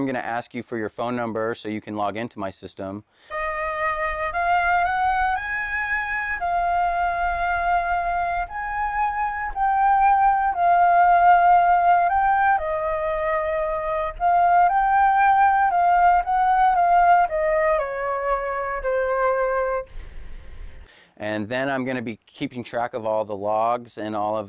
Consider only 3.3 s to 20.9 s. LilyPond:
\new Staff \with { instrumentName = "flute" } { \time 4/4 \tempo 4 = 116 dis''2 f''4 fis''4 | gis''2 f''2~ | f''2 gis''2 | g''2 f''2~ |
f''4 g''4 dis''2~ | dis''4 f''4 g''2 | f''4 fis''4 f''4 dis''4 | cis''2 c''2 | }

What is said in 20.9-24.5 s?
And then I'm going to be keeping track of all the logs and all of